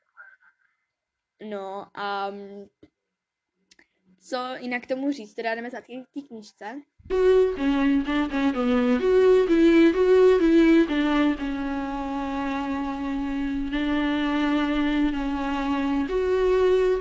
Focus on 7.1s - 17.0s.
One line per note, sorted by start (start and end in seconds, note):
7.10 7.55 F#4
7.57 8.04 C#4
8.06 8.29 D4
8.30 8.54 C#4
8.54 8.99 B3
8.99 9.47 F#4
9.48 9.93 E4
9.93 10.39 F#4
10.39 10.87 E4
10.88 11.35 D4
11.38 13.71 C#4
13.71 15.13 D4
15.13 16.07 C#4
16.08 17.00 F#4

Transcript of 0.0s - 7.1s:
no, um, co jinak tomu říct, teda jdeme za té knížce.